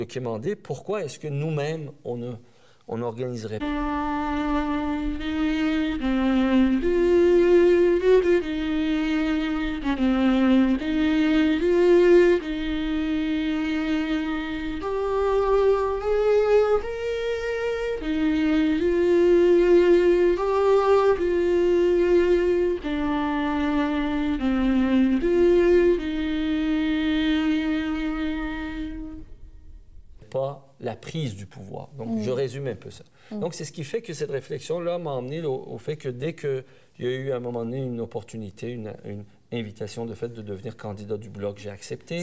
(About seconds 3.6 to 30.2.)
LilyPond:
\new Staff \with { instrumentName = "viola" } { \time 4/4 \tempo 4 = 75 d'2 dis'4 c'4 | f'4. fis'16 f'16 dis'4.~ dis'16 cis'16 | c'4 dis'4 f'4 dis'4~ | dis'2 g'4. gis'8~ |
gis'8 ais'4. dis'4 f'4~ | f'4 g'4 f'2 | d'2 c'4 f'4 | dis'1 | }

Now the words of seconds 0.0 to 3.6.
quémander, pourquoi est-ce que nous-mêmes, on ne on n'organiserait